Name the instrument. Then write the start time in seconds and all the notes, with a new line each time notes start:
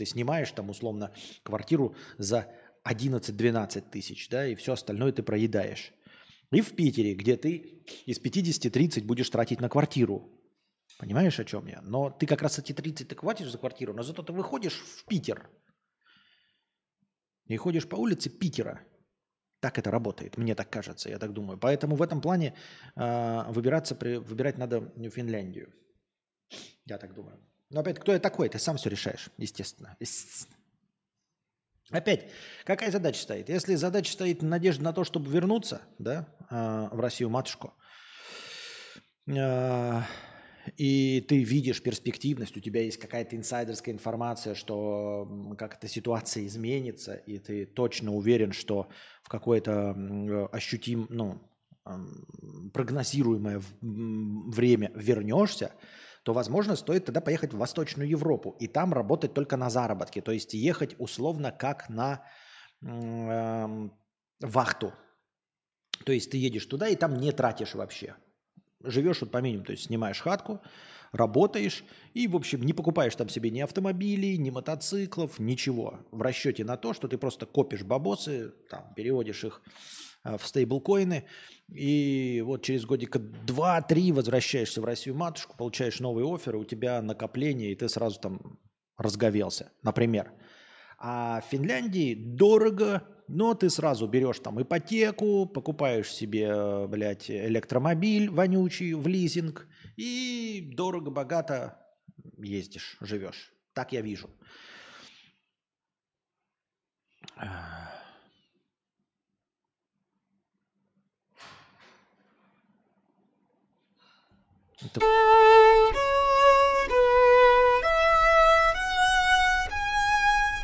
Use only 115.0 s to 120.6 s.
violin
115.00 A4
115.94 C#5
116.89 B4
117.82 E5
118.74 F#5
119.70 G#5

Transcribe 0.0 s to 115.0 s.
снимаешь там условно квартиру за 11-12 тысяч, да, и все остальное ты проедаешь. И в Питере, где ты из 50-30 будешь тратить на квартиру, Понимаешь, о чем я? Но ты как раз эти 30 ты хватишь за квартиру, но зато ты выходишь в Питер и ходишь по улице Питера. Так это работает, мне так кажется, я так думаю. Поэтому в этом плане э, выбираться, при, выбирать надо Финляндию. Я так думаю. Но опять, кто я такой? Ты сам все решаешь, естественно. естественно. Опять, какая задача стоит? Если задача стоит надежда на то, чтобы вернуться да, э, в Россию матушку, э, и ты видишь перспективность, у тебя есть какая-то инсайдерская информация, что как эта ситуация изменится, и ты точно уверен, что в какое-то ощутим, ну, прогнозируемое время вернешься, то, возможно, стоит тогда поехать в Восточную Европу и там работать только на заработке, то есть ехать условно как на э, вахту. То есть ты едешь туда и там не тратишь вообще живешь вот по минимуму, то есть снимаешь хатку, работаешь и, в общем, не покупаешь там себе ни автомобилей, ни мотоциклов, ничего. В расчете на то, что ты просто копишь бабосы, там, переводишь их э, в стейблкоины, и вот через годика 2-3 возвращаешься в Россию матушку, получаешь новые оферы, у тебя накопление, и ты сразу там разговелся, например. А в Финляндии дорого, но ты сразу берешь там ипотеку, покупаешь себе, блядь, электромобиль вонючий в лизинг и дорого-богато ездишь, живешь. Так я вижу. Это